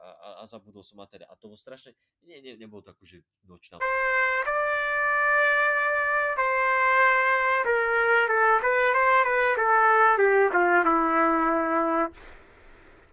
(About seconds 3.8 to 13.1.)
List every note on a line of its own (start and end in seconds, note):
3.80 4.44 C5
4.45 6.37 D5
6.37 7.65 C5
7.65 8.28 A#4
8.28 8.60 A4
8.62 8.94 B4
8.94 9.24 C5
9.24 9.56 B4
9.57 10.18 A4
10.18 10.50 G4
10.53 10.84 F4
10.84 12.12 E4